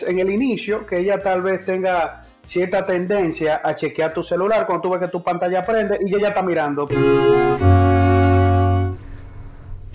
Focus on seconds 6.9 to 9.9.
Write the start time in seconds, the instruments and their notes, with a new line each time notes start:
6.90 tuba C#3, clarinet C#4, violin F4 G#4
7.26 clarinet B3
7.58 tuba F#2, clarinet A#3, violin C#4 F#4